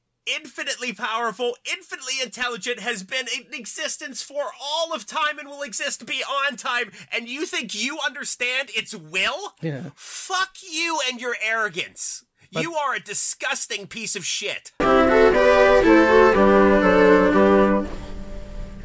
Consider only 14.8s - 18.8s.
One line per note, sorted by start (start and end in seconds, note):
14.80 15.31 C4
14.80 15.08 E4
14.80 15.05 G4
14.80 15.31 E5
15.08 15.33 F#4
15.08 15.35 A4
15.31 15.81 B3
15.31 15.83 G4
15.31 15.82 B4
15.31 15.82 D5
15.82 16.34 A3
15.82 16.07 E4
15.82 16.33 A4
15.82 16.32 C5
16.07 16.32 F#4
16.32 16.82 G3
16.32 17.85 D4
16.32 16.81 G4
16.32 16.82 B4
16.81 17.32 F#3
16.81 17.31 A4
16.81 17.32 C5
17.32 17.83 G3
17.32 17.82 G4
17.32 17.84 B4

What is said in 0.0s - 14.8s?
infinitely powerful, infinitely intelligent, has been in existence for all of time and will exist beyond time, and you think you understand its will? Yeah. Fuck you and your arrogance. you are a disgusting piece of shit.